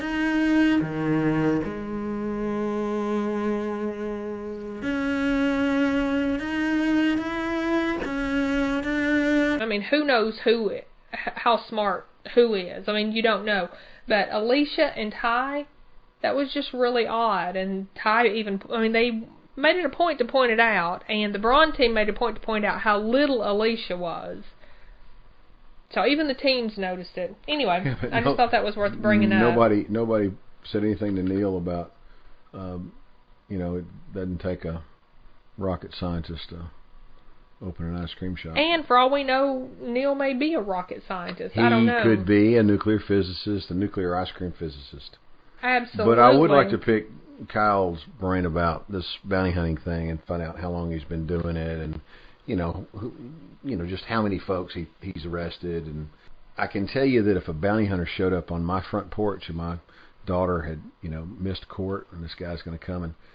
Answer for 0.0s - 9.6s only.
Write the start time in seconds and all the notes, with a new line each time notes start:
0.00 D#4
0.81 D#3
1.64 G#3
4.82 C#4
6.39 D#4
7.17 E4
8.05 C#4
8.83 D4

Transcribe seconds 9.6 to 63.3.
I mean, who knows who how smart who is? I mean, you don't know. But Alecia and Tai, that was just really odd. And Tai even, I mean, they made it a point to point it out, and the Brawn team made a point to point out how little Alecia was. So even the teams noticed it. Anyway, Yeah, I no- just thought that was worth bringing up. Nobody, nobody said anything to Neal about, um, you know, it doesn't take a rocket scientist to open an ice cream shop. And for all we know, Neal may be a rocket scientist. he I don't know. could be a nuclear physicist, a nuclear ice cream physicist. Absolutely. But I would like to pick Kyle's brain about this bounty hunting thing and find out how long he's been doing it, and you know, who, you know, just how many folks he he's arrested. And I can tell you that if a bounty hunter showed up on my front porch and my daughter had you know missed court, and this guy's going to come and